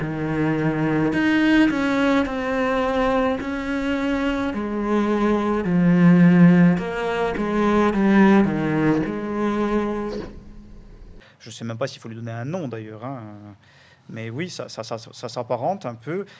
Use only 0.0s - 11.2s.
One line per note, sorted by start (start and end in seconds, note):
0.00 1.12 D#3
1.12 1.69 D#4
1.70 2.25 C#4
2.25 3.39 C4
3.40 4.53 C#4
4.53 5.64 G#3
5.64 6.77 F3
6.77 7.34 A#3
7.37 7.93 G#3
7.93 8.44 G3
8.44 9.01 D#3
9.06 10.19 G#3